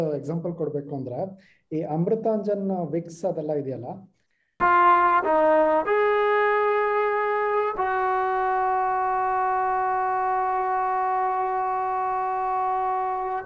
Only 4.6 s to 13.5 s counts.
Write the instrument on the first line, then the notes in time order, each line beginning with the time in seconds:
trombone
4.60 F4
5.24 D#4
5.85 G#4
7.77 F#4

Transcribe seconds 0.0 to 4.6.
example ಕೊಡ್ಬೇಕು ಅಂದ್ರೆ, ಈ ಅಮೃತಾಂಜನ್ ವಿಕ್ಸ್ ಅದೆಲ್ಲ ಇದೆಯಲ್ಲ